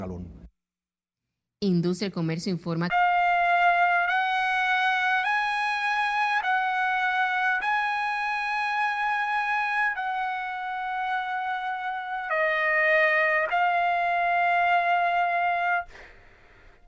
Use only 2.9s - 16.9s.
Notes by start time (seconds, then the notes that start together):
2.90 F5
4.07 F#5
5.24 G#5
6.42 F#5
7.61 G#5
9.95 F#5
12.30 D#5
13.50 F5